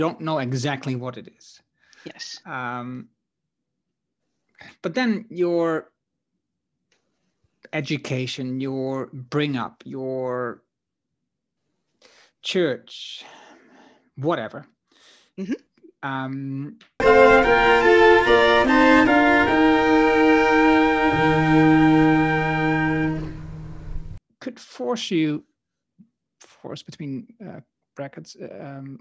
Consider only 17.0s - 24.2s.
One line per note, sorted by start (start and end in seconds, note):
17.00 17.43 A3
17.00 17.43 C4
17.00 17.41 C5
17.00 17.44 F5
17.42 17.84 A#3
17.42 18.66 F4
17.42 17.83 A#4
17.42 17.81 G5
17.81 18.25 F4
17.81 18.24 A4
17.81 18.22 A5
18.24 18.63 A#3
18.24 18.67 D5
18.24 18.65 A#5
18.63 19.04 C4
18.63 19.06 D#4
18.63 19.05 C5
18.63 19.07 A5
19.05 19.46 D4
19.05 19.47 F4
19.05 23.13 A#4
19.05 19.46 F5
19.46 21.11 D#4
19.46 23.18 D#4
19.46 23.13 G5
21.12 23.17 D#3